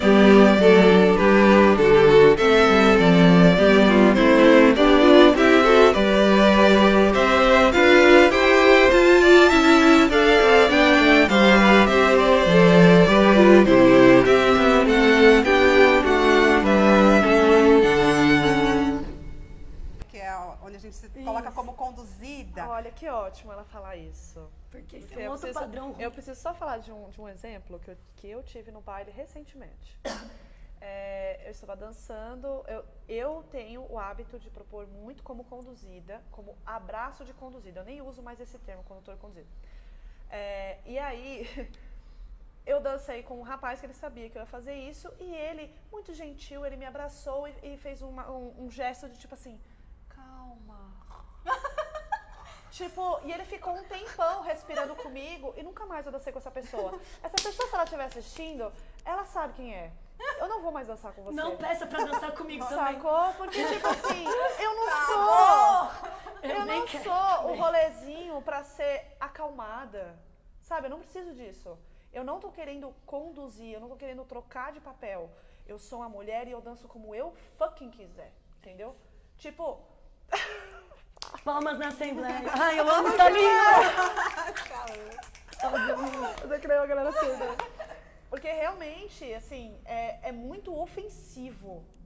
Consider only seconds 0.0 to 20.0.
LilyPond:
<<
  \new Staff \with { instrumentName = "violin" } { \time 4/4 \tempo 4 = 101 d''2 b'4 a'4 | e''4 d''2 c''4 | d''4 e''4 d''2 | e''4 f''4 g''4 a''4~ |
a''4 f''4 g''4 f''4 | e''8 d''2~ d''8 c''4 | e''4 fis''4 g''4 fis''4 | e''2 fis''2 | }
  \new Staff \with { instrumentName = "violin" } { \time 4/4 g'4 a'4 g'4 fis'16 g'16 fis'8 | a'2 g'8 f'8 e'4 | d'4 g'8 a'8 b'2 | c''4 b'4 c''4. d''8 |
e''4 d''2 c''8 b'8 | c''2 b'4 g'4~ | g'4 a'4 g'4 fis'4 | b'4 a'2. | }
  \new Staff \with { instrumentName = "viola" } { \time 4/4 b4 a8 d'2~ d'8 | c'2 b4 c'4 | g'8 f'8 e'8 fis'8 g'2~ | g'4 f'4 g'4 f'4 |
e'4 a'4 d'4 g'4~ | g'4 a'4 g'8 f'8 e'4 | c'2 d'2~ | d'4 cis'4 d'4 cis'4 | }
  \new Staff \with { instrumentName = "cello" } { \time 4/4 g4 fis4 g4 d4 | a8 g8 f4 g4 a4 | b4 c'4 g2 | c'4 d'4 e'4 f'4 |
cis'4 d'8 c'8 b8 a8 g4 | c'4 f4 g4 c4 | c'8 b8 a4 b4 a4 | g4 a4 d2 | }
>>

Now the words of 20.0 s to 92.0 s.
Que é onde a gente se coloca Isso. como conduzida. Olha, que ótimo ela falar isso. Porque esse Porque é um eu outro preciso, padrão ruim. Eu preciso só falar de um, de um exemplo que eu, que eu tive no baile recentemente. É, eu estava dançando, eu, eu tenho o hábito de propor muito como conduzida, como abraço de conduzida. Eu nem uso mais esse termo, condutor conduzida. É, e aí, eu dancei com um rapaz que ele sabia que eu ia fazer isso, e ele, muito gentil, ele me abraçou e, e fez uma- um, um gesto de tipo assim, calma. Tipo, e ele ficou um tempão respirando comigo e nunca mais eu dancei com essa pessoa. Essa pessoa, se ela estiver assistindo, ela sabe quem é. Eu não vou mais dançar com você. Não peça pra dançar comigo também. Sacou? Porque, tipo assim, eu não sou. Eu, Eu nem não sou o também. rolezinho pra ser acalmada. Sabe? Eu não preciso disso. Eu não tô querendo conduzir, eu não tô querendo trocar de papel. Eu sou uma mulher e eu danço como eu fucking quiser. Entendeu? Tipo, Palmas na Assembleia. Ai, eu amo essa linda. Você criou a galera toda. Porque realmente, assim, é, é muito ofensivo